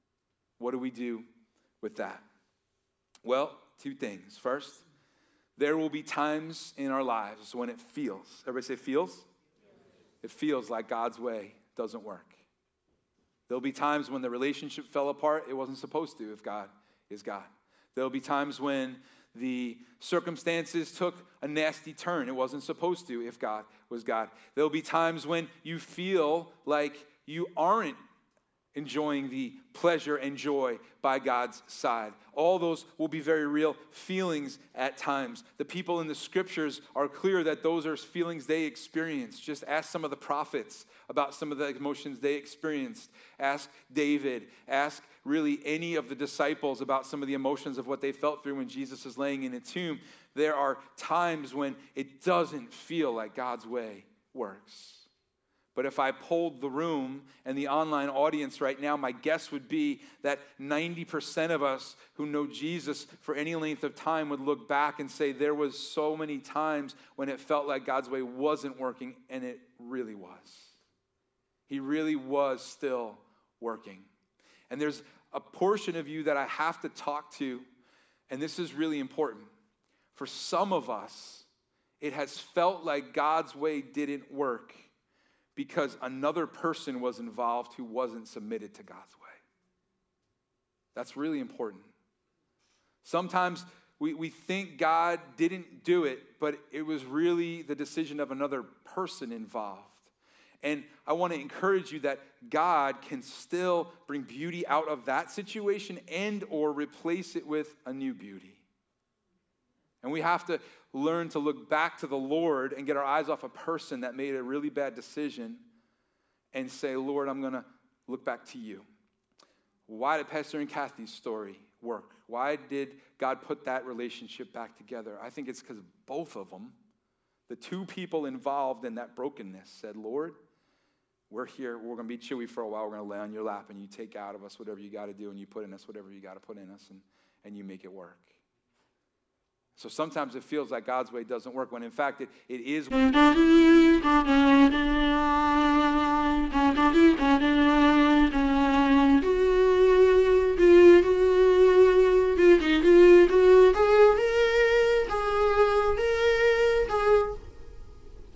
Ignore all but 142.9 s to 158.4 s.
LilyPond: \new Staff \with { instrumentName = "viola" } { \time 4/4 \tempo 4 = 133 c'8 d'8 e'4. d'8 cis'4 | d'1 | cis'8 d'8 e'8 cis'8 d'2 | cis'2 fis'2~ |
fis'4 f'4 fis'2~ | fis'4 f'8 dis'8 f'4 fis'4 | gis'4 ais'2 gis'4~ | gis'4 ais'2 gis'4 | }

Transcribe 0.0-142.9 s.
What do we do with that? Well, two things. First, there will be times in our lives when it feels, everybody say feels? It feels like God's way doesn't work. There'll be times when the relationship fell apart, it wasn't supposed to if God is God. There'll be times when the circumstances took a nasty turn. It wasn't supposed to if God was God. There'll be times when you feel like you aren't enjoying the pleasure and joy by God's side. All those will be very real feelings at times. The people in the scriptures are clear that those are feelings they experienced. Just ask some of the prophets about some of the emotions they experienced. Ask David, ask really any of the disciples about some of the emotions of what they felt through when Jesus is laying in a tomb. There are times when it doesn't feel like God's way works. But if I polled the room and the online audience right now, my guess would be that 90% of us who know Jesus for any length of time would look back and say, There was so many times when it felt like God's way wasn't working, and it really was. He really was still working. And there's a portion of you that I have to talk to, and this is really important. For some of us, it has felt like God's way didn't work because another person was involved who wasn't submitted to God's way. That's really important. Sometimes we, we think God didn't do it, but it was really the decision of another person involved. And I want to encourage you that God can still bring beauty out of that situation and or replace it with a new beauty. And we have to learn to look back to the Lord and get our eyes off a person that made a really bad decision and say, Lord, I'm going to look back to you. Why did Pastor and Kathy's story work? Why did God put that relationship back together? I think it's because both of them, the two people involved in that brokenness, said, Lord, we're here. We're going to be chewy for a while. We're going to lay on your lap and you take out of us whatever you got to do and you put in us whatever you got to put in us and, and you make it work. So sometimes it feels like God's way doesn't work when in fact it, it is